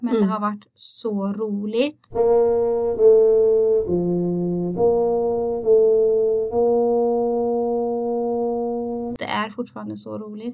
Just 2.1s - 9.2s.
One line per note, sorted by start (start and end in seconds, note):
2.14 2.96 A#3
2.96 3.84 A3
3.86 4.75 F3
4.76 5.63 A#3
5.63 6.50 A3
6.50 9.15 A#3